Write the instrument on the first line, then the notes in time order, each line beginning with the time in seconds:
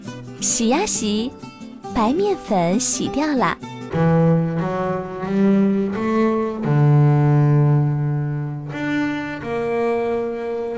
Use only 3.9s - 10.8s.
double bass
3.93 E3
4.60 F#3
5.26 G3
5.95 A3
6.64 D3
8.72 D4
9.42 A#3